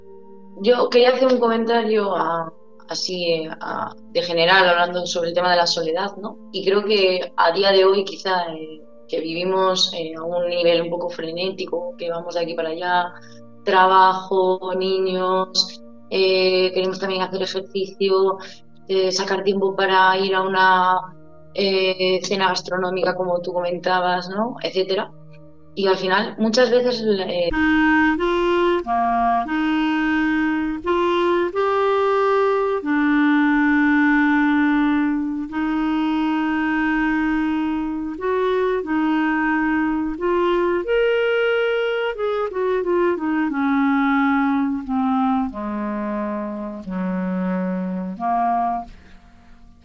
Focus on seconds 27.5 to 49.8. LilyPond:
\new Staff \with { instrumentName = "clarinet" } { \time 4/4 \tempo 4 = 90 dis'4 f'4 ais4 dis'4~ | dis'4 f'4 g'2 | d'1 | dis'1 |
fis'4 dis'2 f'4 | ais'2 gis'8 fis'8 f'8 dis'8 | cis'2 c'4 gis4~ | gis4 fis2 ais4 | }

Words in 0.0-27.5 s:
Yo quería hacer un comentario a, así de general hablando sobre el tema de la soledad, ¿no? Y creo que a día de hoy quizá eh, que vivimos eh, a un nivel un poco frenético, que vamos de aquí para allá, trabajo, niños, eh, queremos también hacer ejercicio, sacar tiempo para ir a una cena gastronómica como tú comentabas, ¿no? Etcétera. Y al final, muchas veces,